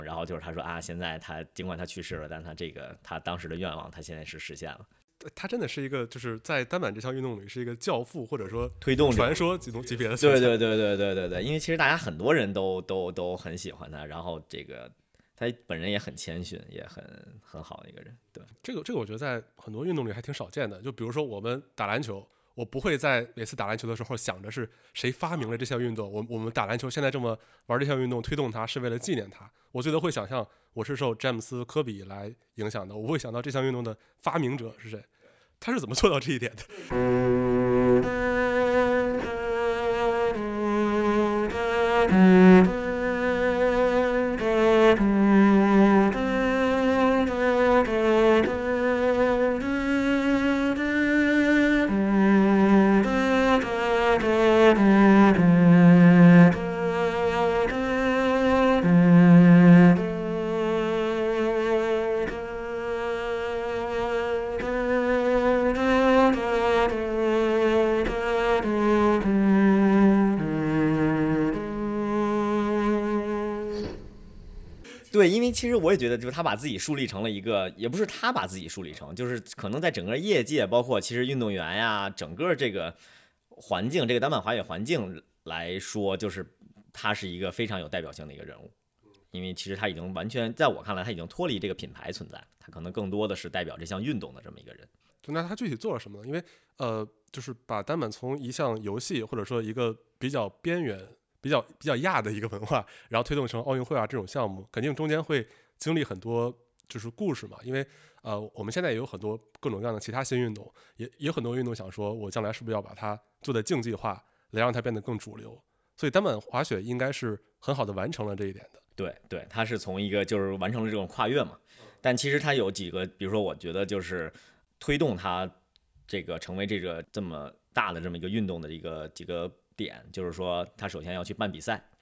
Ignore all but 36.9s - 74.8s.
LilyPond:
\new Staff \with { instrumentName = "cello" } { \time 4/4 \tempo 4 = 52 b,4 b4 ais4 gis4 | ais8 fis8 b4. a8 g4 | c'4 b8 a8 b4 cis'4 | d'4 g4 c'8 ais8 a8 g8 |
f4 ais4 c'4 f4 | a2 ais2 | b4 c'8 ais8 a4 ais8 gis8 | g4 dis4 gis2 | }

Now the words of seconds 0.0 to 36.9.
然后就是他说啊，现在他尽管他去世了，但他这个他当时的愿望，他现在是实现了。他真的是一个，就是在单板这项运动里是一个教父，或者说推动传说级级别的。对对对对对对对，因为其实大家很多人都都都很喜欢他，然后这个他本人也很谦逊，也很很好的一个人。对，这个这个我觉得在很多运动里还挺少见的。就比如说我们打篮球。我不会在每次打篮球的时候想着是谁发明了这项运动。我我们打篮球现在这么玩这项运动，推动它是为了纪念它。我最多会想象我是受詹姆斯科比来影响的。我不会想到这项运动的发明者是谁，他是怎么做到这一点的？